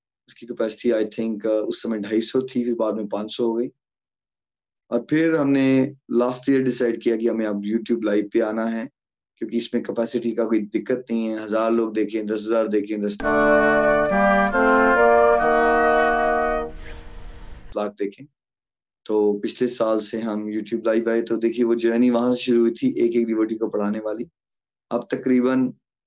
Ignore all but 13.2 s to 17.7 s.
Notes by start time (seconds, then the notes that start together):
13.20 D3 A3 F#4 D5
14.09 G3 A#3 G4
14.50 A3 C4 F4 C5
14.94 A#3 D5
15.38 D#3 F#4 D#5